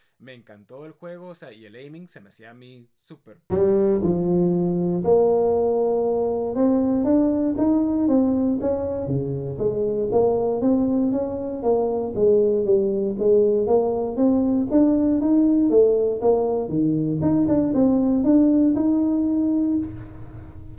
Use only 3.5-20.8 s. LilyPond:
\new Staff \with { instrumentName = "tuba" } { \time 4/4 \tempo 4 = 118 g4 f2 ais4~ | ais2 c'4 d'4 | dis'4 c'4 cis'4 cis4 | gis4 ais4 c'4 cis'4 |
ais4 gis4 g4 gis4 | ais4 c'4 d'4 dis'4 | a4 ais4 dis4 dis'8 d'8 | c'4 d'4 dis'2 | }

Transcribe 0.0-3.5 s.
me encantó el juego, o sea, y el aiming se me hacía a mí súper,